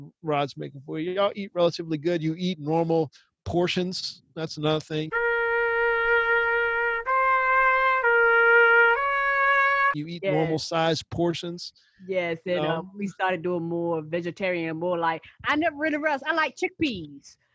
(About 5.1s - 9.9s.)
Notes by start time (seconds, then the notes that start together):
5.11 A#4
7.06 C5
8.03 A#4
8.95 C#5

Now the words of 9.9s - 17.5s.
You eat Yeah. normal sized portions. Yes, and No. um, we started doing more vegetarian, more like I never really realized I like chickpeas.